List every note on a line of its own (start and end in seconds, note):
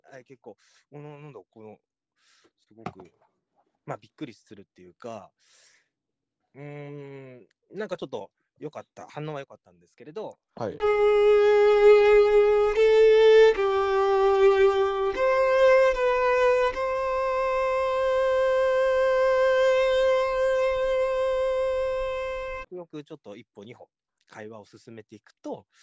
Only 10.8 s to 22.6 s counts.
10.80 12.75 G#4
12.75 13.54 A4
13.55 15.13 G4
15.15 15.94 C5
15.94 16.72 B4
16.74 22.65 C5